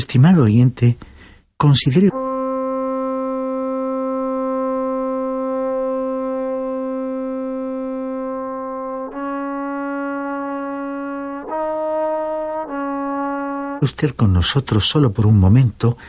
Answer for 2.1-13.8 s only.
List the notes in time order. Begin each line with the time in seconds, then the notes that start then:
2.10 C4
9.12 C#4
11.49 D#4
12.67 C#4